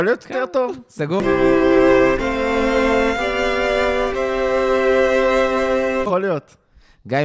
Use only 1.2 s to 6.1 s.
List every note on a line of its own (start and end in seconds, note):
1.20 2.17 C3
1.20 2.17 E4
1.20 2.19 G4
1.20 2.18 C5
2.17 3.15 A3
2.17 3.14 C4
2.17 3.16 C5
2.17 4.13 F5
3.15 4.12 B3
3.15 6.06 G4
3.15 4.13 D5
4.13 6.06 C4
4.13 6.06 C5
4.13 6.06 E5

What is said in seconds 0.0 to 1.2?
להיות יותר טוב? סגור?